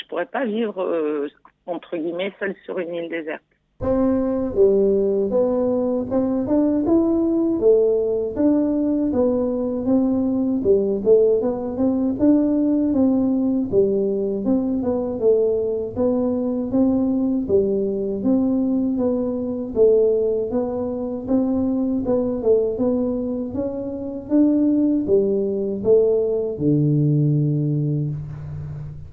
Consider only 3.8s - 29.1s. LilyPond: \new Staff \with { instrumentName = "tuba" } { \time 4/4 \tempo 4 = 79 c'4 g4 b4 c'8 d'8 | e'4 a4 d'4 b4 | c'4 g8 a8 b8 c'8 d'4 | c'4 g4 c'8 b8 a4 |
b4 c'4 g4 c'4 | b4 a4 b4 c'4 | b8 a8 b4 cis'4 d'4 | g4 a4 d2 | }